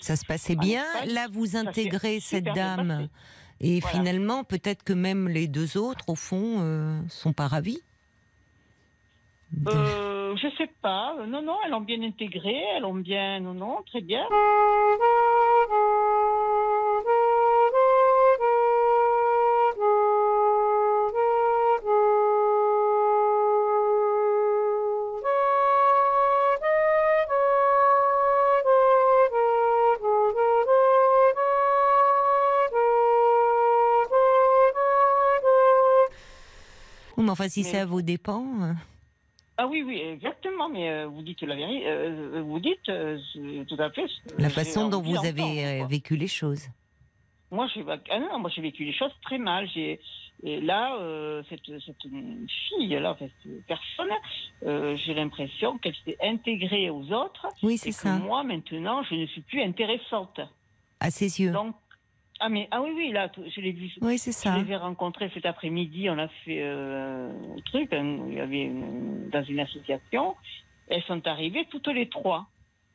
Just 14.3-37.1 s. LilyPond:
\new Staff \with { instrumentName = "saxophone" } { \time 4/4 \tempo 4 = 88 gis'4 ais'4 gis'2 | ais'4 c''4 ais'2 | gis'2 ais'4 gis'4~ | gis'1 |
cis''2 dis''4 cis''4~ | cis''4 c''4 ais'4 gis'8 ais'8 | c''4 cis''2 ais'4~ | ais'4 c''4 cis''4 c''4 | }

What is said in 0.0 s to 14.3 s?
Ça se passait En bien. Là, vous intégrez cette dame. passé. Et Voilà. finalement, peut-être que même les deux autres, au fond, euh, sont pas ravis. Euh, je sais pas. Non, non, elles l'ont bien intégré, elles l'ont bien, non, non, très bien.